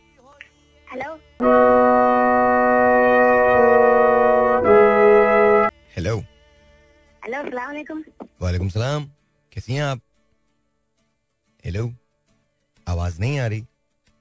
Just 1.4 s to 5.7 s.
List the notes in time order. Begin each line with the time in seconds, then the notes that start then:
1.40 B3 F#4 B4 D#5
3.54 A#3
4.63 G#3 G#4 E5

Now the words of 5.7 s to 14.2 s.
hello hello अस्सलाम वालेकुम वालेकुम सलाम कैसी हैं आप? हेलो आवाज़ नहीं आ रही.